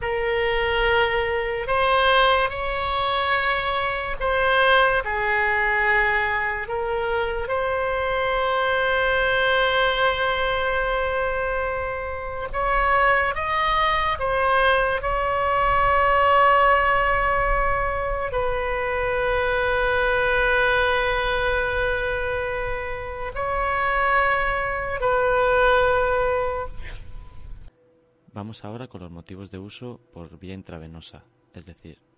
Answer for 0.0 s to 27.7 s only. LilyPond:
\new Staff \with { instrumentName = "oboe" } { \time 4/4 \tempo 4 = 72 ais'2 c''4 cis''4~ | cis''4 c''4 gis'2 | ais'4 c''2.~ | c''2. cis''4 |
dis''4 c''4 cis''2~ | cis''2 b'2~ | b'1 | cis''2 b'2 | }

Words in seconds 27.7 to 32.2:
Vamos ahora con los motivos de uso por vía intravenosa, es decir,